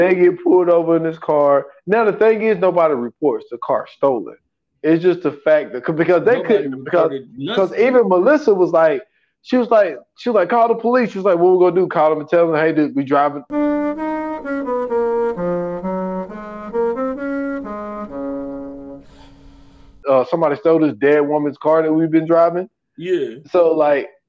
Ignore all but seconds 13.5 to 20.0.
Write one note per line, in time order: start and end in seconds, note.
13.50 13.95 D4
13.95 14.41 D#4
14.43 14.64 C#4
14.64 14.87 B3
14.88 15.34 A#3
15.35 15.81 F3
15.82 16.27 F#3
16.28 16.71 G#3
16.71 16.94 A#3
16.94 17.15 C4
17.15 17.61 C#4
17.63 18.08 G#3
18.08 18.99 C#3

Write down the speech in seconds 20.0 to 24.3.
Uh, somebody stole this dead woman's car that we've been driving. Yeah. So like,